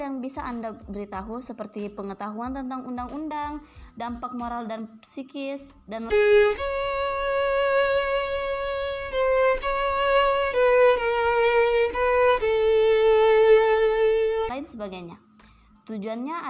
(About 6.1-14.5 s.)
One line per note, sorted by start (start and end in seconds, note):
6.10 6.55 G#4
6.57 9.11 C#5
9.11 9.58 C5
9.62 10.53 C#5
10.53 10.97 B4
10.97 11.90 A#4
11.93 12.40 B4
12.40 14.49 A4